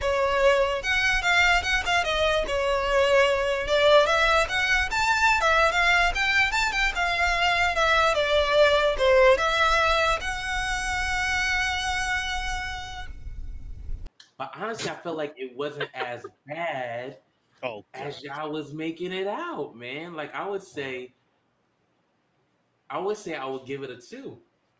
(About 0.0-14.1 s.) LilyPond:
\new Staff \with { instrumentName = "violin" } { \time 4/4 \tempo 4 = 147 cis''2 fis''4 f''4 | fis''8 f''8 dis''4 cis''2~ | cis''4 d''4 e''4 fis''4 | a''4~ a''16 e''8. f''4 g''4 |
a''8 g''8 f''2 e''4 | d''2 c''4 e''4~ | e''4 fis''2.~ | fis''1 | }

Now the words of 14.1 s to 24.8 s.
But honestly, I felt like it wasn't as bad Oh, as y'all was making it out, man. Like I would say, I would say I would give it a two.